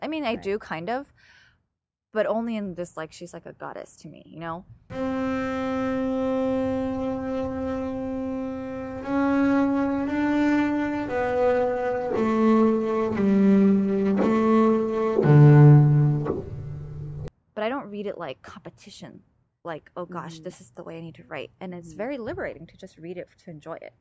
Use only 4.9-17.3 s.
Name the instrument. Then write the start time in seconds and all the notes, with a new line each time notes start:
double bass
4.90 C4
9.03 C#4
10.07 D4
11.08 B3
12.16 A3
13.15 G3
14.22 A3
15.24 D3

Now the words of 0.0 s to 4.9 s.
I mean, I Right. do kind of, but only in this like she's like a goddess to me, you know.